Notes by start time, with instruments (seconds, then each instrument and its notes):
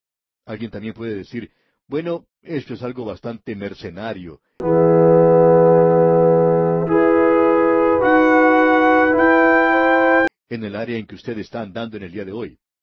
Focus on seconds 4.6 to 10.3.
4.60 tuba E3, trombone B3, horn G#4, trumpet E5
6.86 tuba E4, trombone G#4, horn B4
8.00 tuba D#4, trombone F#4, trumpet F#5
9.11 trombone E4, trumpet G5
9.17 tuba E4
9.71 horn C5